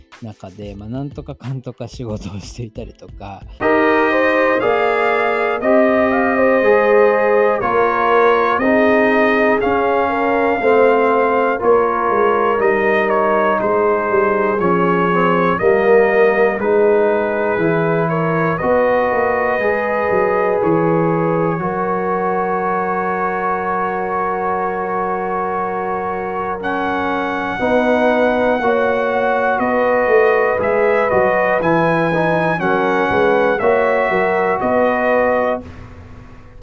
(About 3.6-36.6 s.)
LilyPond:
<<
  \new Staff \with { instrumentName = "trumpet" } { \time 4/4 \tempo 4 = 60 dis''4 f''4 dis''2 | cis''4 dis''4 f''2 | cis''4 dis''8 cis''8 c''4 cis''4 | dis''4 b'4. cis''8 dis''4~ |
dis''4 cis''2.~ | cis''2. fis''4~ | fis''2 dis''4 e''8 dis''8 | gis''4 fis''4 e''4 dis''4 | }
  \new Staff \with { instrumentName = "horn" } { \time 4/4 ais'8 c''8 d''4 dis''8 f''16 c''4~ c''16 | ais'4 gis'4. ais'8 c''4 | ais'2 gis'2 | ais'4 gis'4. ais'8 b'4~ |
b'2 ais'2~ | ais'1 | b'4 cis''4 b'2~ | b'4 ais'8 b'8 cis''8 ais'8 b'4 | }
  \new Staff \with { instrumentName = "trombone" } { \time 4/4 g'4 gis'4 g'4 gis'4 | f'4 dis'4 cis'4 c'4 | f'4 dis'2 cis'8 c'8 | ais4 dis'4 e'4 fis'4 |
gis'2 fis'2~ | fis'2. cis'4 | dis'4 fis'2 gis'8 fis'8 | e'8 dis'8 cis'4 fis'2 | }
  \new Staff \with { instrumentName = "tuba" } { \time 4/4 dis'4 ais4 c'4 gis4 | ais4 c'4 cis'4 a4 | ais8 gis8 g4 gis8 g8 f4 | g4 gis4 e4 b8 ais8 |
gis8 fis8 e4 fis2~ | fis1 | b4 ais4 b8 a8 gis8 fis8 | e4 fis8 gis8 ais8 fis8 b4 | }
>>